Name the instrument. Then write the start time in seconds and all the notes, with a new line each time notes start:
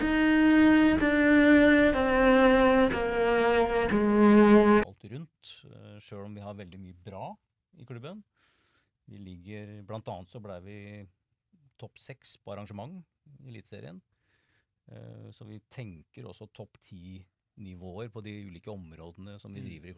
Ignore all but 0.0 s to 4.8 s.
cello
0.00 D#4
1.00 D4
1.94 C4
2.92 A#3
3.91 G#3